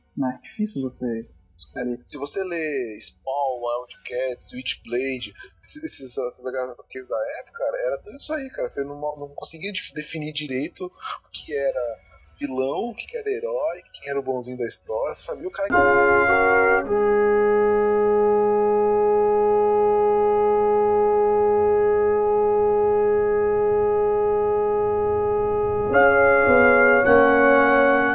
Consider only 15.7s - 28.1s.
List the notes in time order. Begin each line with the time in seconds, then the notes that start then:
15.70 C#4 F4 G#4 F5
16.28 F#4 A#4
16.83 G#3 G#4 C5 D#5
25.90 C#4 C#5 F5
26.47 B3
27.04 A#3 C#4 F#5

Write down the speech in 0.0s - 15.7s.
Não é difícil você escolher. Se você lê Spawn, Wildcats, Witchblade, esses, essas HQs da época, cara, era tudo isso aí, cara. Você não, não conseguia definir direito o que era vilão, o que era herói, quem era o bonzinho da história, você sabia o cara